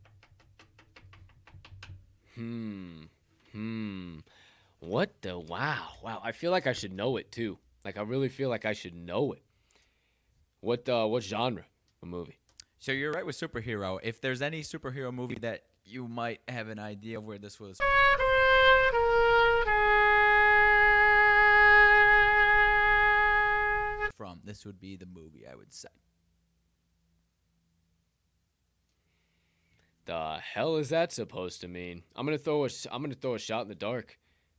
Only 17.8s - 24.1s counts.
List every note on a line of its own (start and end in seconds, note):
17.80 18.17 C#5
18.18 18.92 C5
18.92 19.66 A#4
19.66 24.10 G#4